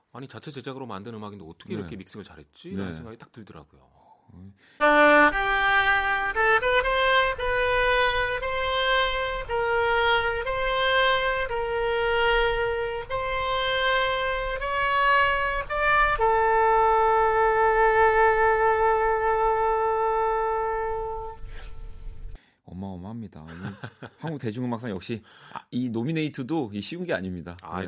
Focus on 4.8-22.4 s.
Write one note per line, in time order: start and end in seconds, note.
4.80 5.31 D4
5.31 6.34 G4
6.34 6.60 A4
6.61 6.83 B4
6.83 7.35 C5
7.38 8.41 B4
8.41 9.44 C5
9.48 10.45 A#4
10.45 11.48 C5
11.49 13.04 A#4
13.09 14.59 C5
14.59 15.63 C#5
15.69 16.18 D5
16.18 21.36 A4